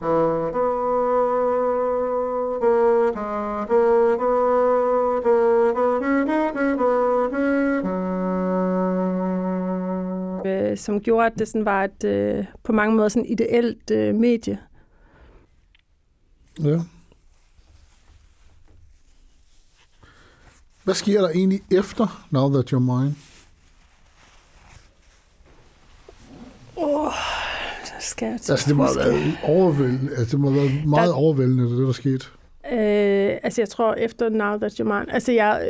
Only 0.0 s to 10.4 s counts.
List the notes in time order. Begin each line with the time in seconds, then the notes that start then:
0.01 E3
0.51 B3
2.60 A#3
3.14 G#3
3.68 A#3
4.17 B3
5.23 A#3
5.74 B3
6.00 C#4
6.26 D#4
6.54 C#4
6.77 B3
7.31 C#4
7.83 F#3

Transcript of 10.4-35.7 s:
øh, som gjorde, at det sådan var et øh, på mange måder sådan ideelt øh, medie. Ja. Hvad sker der egentlig efter Now That You're Mine? Oh, skal jeg Altså, det må have været overvældende. Altså, det må have været meget Der- overvældende, det der skete. Øh, altså jeg tror efter Now That You're Mine, altså jeg,